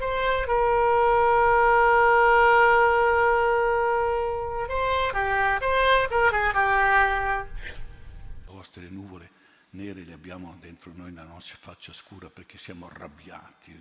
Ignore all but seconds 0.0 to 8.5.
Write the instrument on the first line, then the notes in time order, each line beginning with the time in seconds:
oboe
0.00 C5
0.47 A#4
4.68 C5
5.13 G4
5.61 C5
6.10 A#4
6.32 G#4
6.53 G4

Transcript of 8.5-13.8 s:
vostre nuvole nere le abbiamo dentro noi nella nostra faccia scura perché siamo arrabbiati,